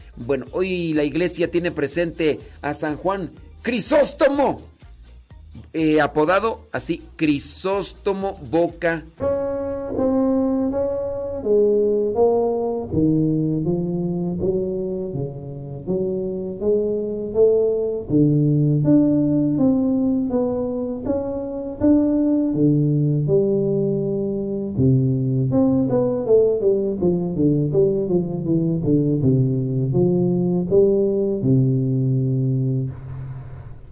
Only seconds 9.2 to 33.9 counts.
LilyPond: \new Staff \with { instrumentName = "tuba" } { \time 4/4 \tempo 4 = 81 cis'4 c'4 cis'4 gis4 | ais4 dis4 f4 fis4 | cis4 fis4 gis4 a4 | d4 d'4 c'4 b4 |
cis'4 d'4 d4 g4~ | g4 c4 c'8 b8 a8 g8 | f8 d8 g8 f8 e8 d8 c4 | f4 g4 c2 | }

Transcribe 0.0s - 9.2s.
Bueno, hoy la iglesia tiene presente a San Juan Crisóstomo, eh, apodado así, Crisóstomo Boca